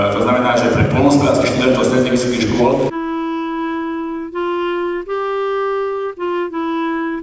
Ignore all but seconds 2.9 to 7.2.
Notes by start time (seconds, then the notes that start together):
2.90 E4
4.32 F4
5.06 G4
6.16 F4
6.50 E4